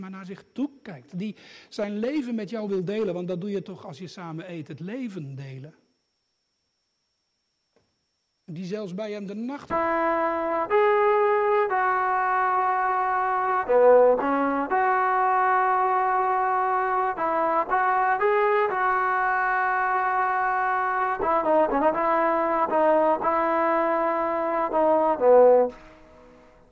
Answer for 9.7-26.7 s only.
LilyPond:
\new Staff \with { instrumentName = "trombone" } { \time 4/4 \tempo 4 = 120 e'2 gis'2 | fis'1 | b4 cis'4 fis'2~ | fis'2. e'4 |
fis'4 gis'4 fis'2~ | fis'2. e'8 dis'8 | cis'16 dis'16 e'4. dis'4 e'4~ | e'2 dis'4 b4 | }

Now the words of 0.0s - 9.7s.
maar naar zich toe kijkt. Die zijn leven met jou wil delen, want dat doe je toch als je samen eet, het leven delen. Die zelfs bij hem de nacht